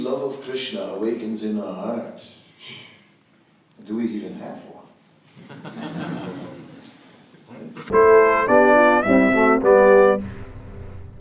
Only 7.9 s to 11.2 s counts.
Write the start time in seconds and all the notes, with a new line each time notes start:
7.90 A3 E4 A4 C5
8.47 B3 D4 G4 D5
8.74 F4
9.02 G3 C4 E4 E5
9.32 A3 F#4
9.61 G3 B3 G4 D5